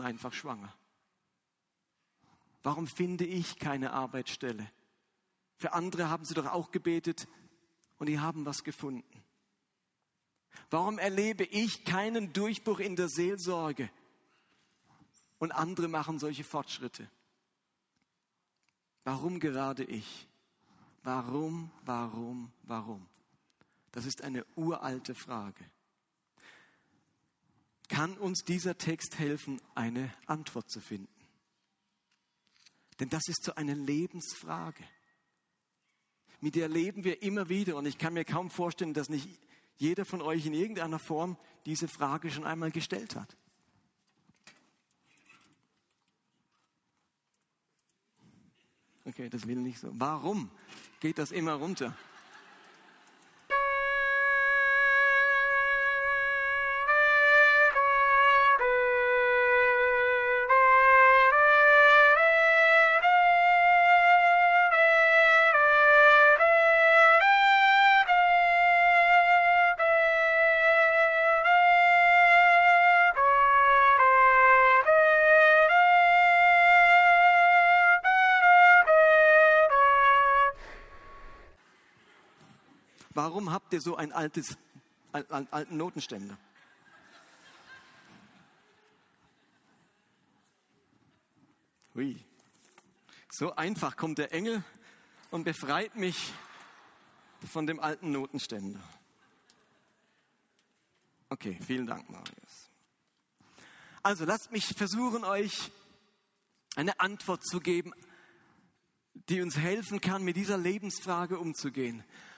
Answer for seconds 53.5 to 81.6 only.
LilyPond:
\new Staff \with { instrumentName = "trumpet" } { \time 4/4 \tempo 4 = 71 cis''1 | d''4 cis''4 b'2~ | b'16 c''4 d''4 e''4 f''8.~ | f''4~ f''16 e''4 d''4 e''8.~ |
e''16 g''4 f''2 e''8.~ | e''4~ e''16 f''2 cis''8.~ | cis''16 c''4 dis''4 f''4.~ f''16~ | f''4 fis''8 f''8 dis''4 cis''4 | }